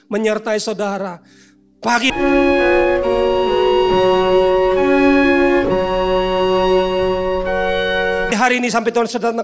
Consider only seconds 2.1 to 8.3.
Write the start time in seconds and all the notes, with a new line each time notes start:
2.10 C#4 F4 G#5
2.19 C#5
2.58 B3
3.02 A#3 F#4 A#5
3.46 G#3 B4
3.88 F#3 C#5
4.76 C#4 G#5
5.22 F4
5.65 F#3 F#4 A#5
7.45 A#4 F#5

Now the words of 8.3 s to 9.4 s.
hari ini sampai Tuhan sudah datang